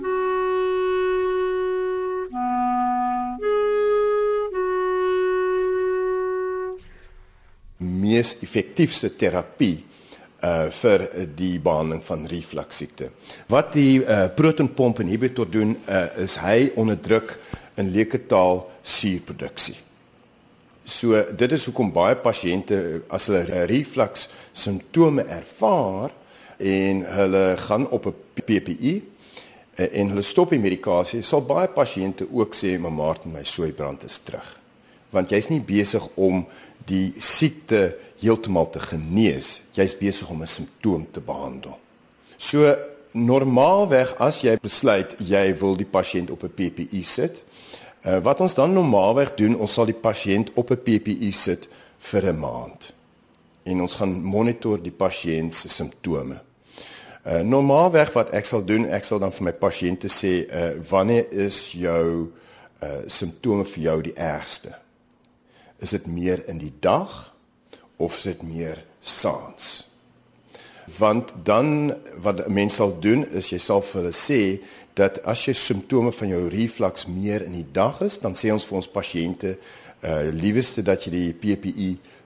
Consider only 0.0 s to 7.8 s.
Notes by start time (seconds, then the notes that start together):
0.00 F#4
2.30 B3
3.38 G#4
4.50 F#4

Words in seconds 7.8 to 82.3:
mees effektiefste terapie uh vir die behandeling van reflux siekte. Wat die uh protonpomp inhibitor doen uh is hy onderdruk in leuke taal suurproduksie. So dit is hoekom baie pasiënte as hulle reflux simptome ervaar en hulle gaan op 'n PPI Eh, en hulle stop die medikasie, sal baie pasiënte ook sê, "Maar Martin, my soeibrand is terug." Want jy's nie besig om die siekte heeltemal te genees, jy's besig om 'n simptoom te behandel. So normaalweg as jy besluit jy wil die pasiënt op 'n PPI sit, uh, wat ons dan normaalweg doen, ons sal die pasiënt op 'n PPI sit vir 'n maand. En ons gaan monitor die pasiënt se simptome. Uh normaalweg wat ek sal doen, ek sal dan vir my pasiënte sê, uh wanneer is jou uh simptome vir jou die ergste? Is dit meer in die dag of is dit meer saans? Want dan wat 'n mens sal doen is jy sal vir hulle sê dat as jy simptome van jou reflux meer in die dag is, dan sê ons vir ons pasiënte uh liewerste dat jy die PPE